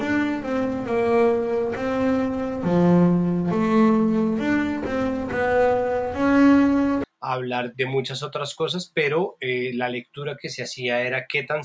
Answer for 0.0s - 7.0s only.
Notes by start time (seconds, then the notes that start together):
0.00 D4
0.42 C4
0.85 A#3
1.75 C4
2.63 F3
3.51 A3
4.38 D4
4.85 C4
5.31 B3
6.14 C#4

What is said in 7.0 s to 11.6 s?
hablar de muchas otras cosas, pero eh, la lectura que se hacía era qué tan